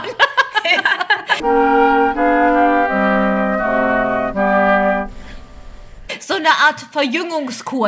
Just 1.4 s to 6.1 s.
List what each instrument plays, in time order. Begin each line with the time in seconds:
1.40 bassoon A#3, clarinet C#4, oboe A#4, flute G5
2.13 bassoon B3, clarinet D4, oboe G#4, flute F5
2.53 oboe G4
2.87 clarinet G3, bassoon C4, flute D#5
3.57 bassoon C3, clarinet A3, oboe F#4
4.33 bassoon G3, clarinet B3, oboe G4, flute D5